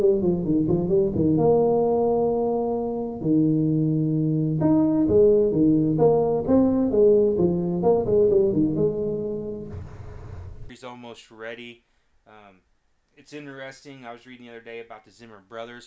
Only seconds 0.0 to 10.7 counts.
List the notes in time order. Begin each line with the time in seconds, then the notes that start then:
0.00 G3
0.21 F3
0.44 D#3
0.68 F3
0.88 G3
1.15 D#3
1.37 A#3
3.21 D#3
4.60 D#4
5.08 G#3
5.51 D#3
5.98 A#3
6.47 C4
6.91 G#3
7.38 F3
7.82 A#3
8.06 G#3
8.30 G3
8.52 D#3
8.75 G#3